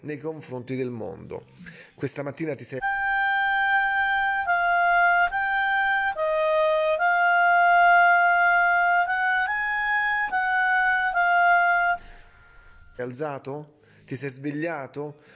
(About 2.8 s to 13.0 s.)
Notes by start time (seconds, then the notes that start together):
2.80 G5
4.46 F5
5.30 G5
6.15 D#5
6.98 F5
9.06 F#5
9.46 G#5
10.30 F#5
11.13 F5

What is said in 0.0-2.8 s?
nei confronti del mondo. Questa mattina ti sei